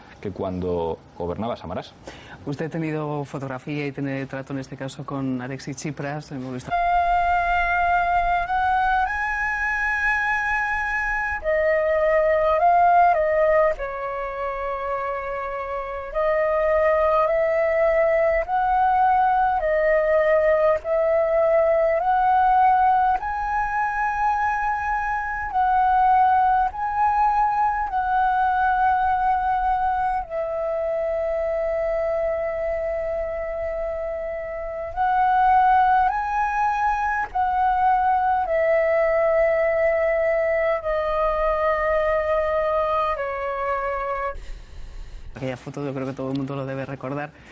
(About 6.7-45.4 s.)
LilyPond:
\new Staff \with { instrumentName = "flute" } { \time 4/4 \tempo 4 = 51 f''4. fis''8 gis''2 | dis''4 f''8 dis''8 cis''2 | dis''4 e''4 fis''4 dis''4 | e''4 fis''4 gis''2 |
fis''4 gis''4 fis''2 | e''1 | fis''4 gis''4 fis''4 e''4~ | e''4 dis''2 cis''4 | }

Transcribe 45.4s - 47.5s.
aquella foto, yo creo que todo el mundo lo debe recordar.